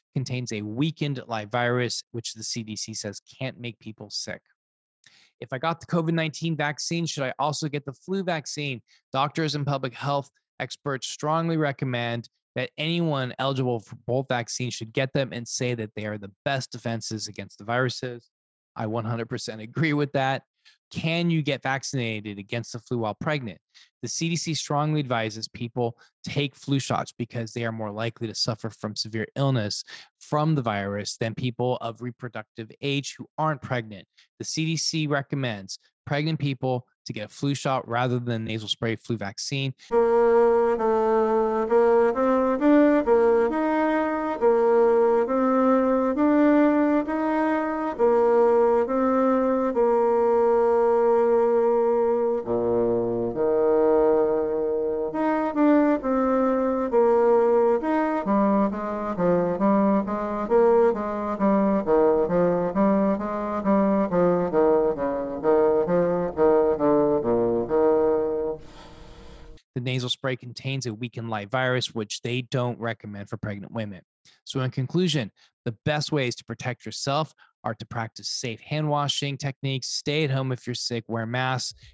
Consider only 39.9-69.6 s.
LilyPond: \new Staff \with { instrumentName = "bassoon" } { \time 4/4 \tempo 4 = 67 ais4 a4 ais8 c'8 d'8 ais8 | dis'4 ais4 c'4 d'4 | dis'4 ais4 c'4 ais4~ | ais2 ais,4 dis4~ |
dis4 dis'8 d'8 c'4 ais4 | dis'8 g8 gis8 f8 g8 gis8 ais8 gis8 | g8 dis8 f8 g8 gis8 g8 f8 dis8 | cis8 dis8 f8 dis8 d8 ais,8 dis4 | }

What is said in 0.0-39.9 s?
contains a weakened live virus, which the CDC says can't make people sick. If I got the COVID 19 vaccine, should I also get the flu vaccine? Doctors and public health Experts strongly recommend that anyone eligible for both vaccines should get them and say that they are the best defenses against the viruses. I 100% agree with that. Can you get vaccinated against the flu while pregnant? The CDC strongly advises people take flu shots because they are more likely to suffer from severe illness from the virus than people of reproductive age who aren't pregnant. The CDC recommends pregnant people to get a flu shot rather than nasal spray flu vaccine.